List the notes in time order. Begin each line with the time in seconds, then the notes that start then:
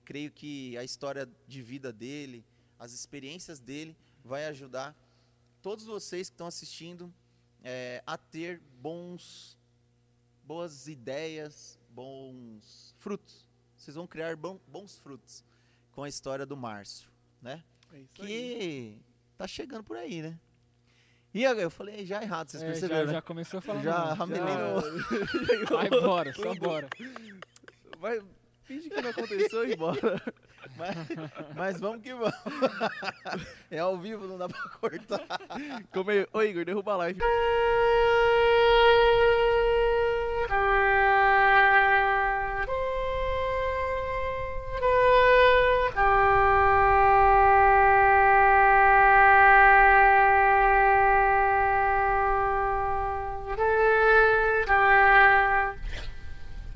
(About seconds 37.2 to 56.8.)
37.20 A#4
40.49 G4
42.67 C5
44.81 B4
45.95 G4
53.57 A4
54.66 G4